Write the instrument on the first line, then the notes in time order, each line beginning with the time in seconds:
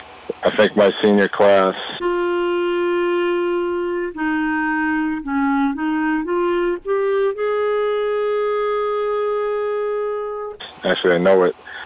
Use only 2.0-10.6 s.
clarinet
2.00 F4
4.14 D#4
5.22 C#4
5.74 D#4
6.24 F4
6.85 G4
7.34 G#4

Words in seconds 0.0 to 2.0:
I think my senior class,